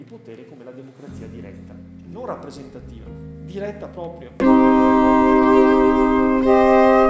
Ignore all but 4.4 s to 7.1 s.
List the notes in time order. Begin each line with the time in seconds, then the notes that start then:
4.40 C4 D#4 G4 C5
6.42 G4 C5 D#5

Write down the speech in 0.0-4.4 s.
potere come la democrazia diretta, non rappresentativa, diretta proprio,